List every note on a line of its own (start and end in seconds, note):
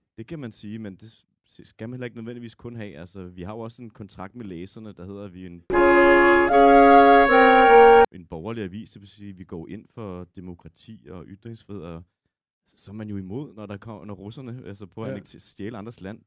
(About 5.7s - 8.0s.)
5.70 6.49 C#3
5.70 6.49 F4
5.70 6.51 G#4
5.70 6.47 C#5
6.47 7.27 C#4
6.47 7.28 G#4
6.47 8.05 C#5
6.47 7.26 F5
7.27 7.66 C4
7.27 8.05 A#4
7.27 8.05 G5
7.67 8.05 A#3